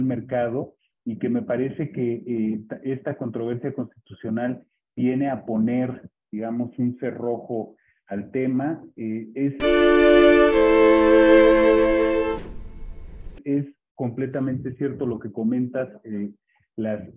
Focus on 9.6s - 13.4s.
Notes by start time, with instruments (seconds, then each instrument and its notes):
9.60 cello D4, viola F4, violin A4 D5
10.52 cello A3, viola E4, violin C5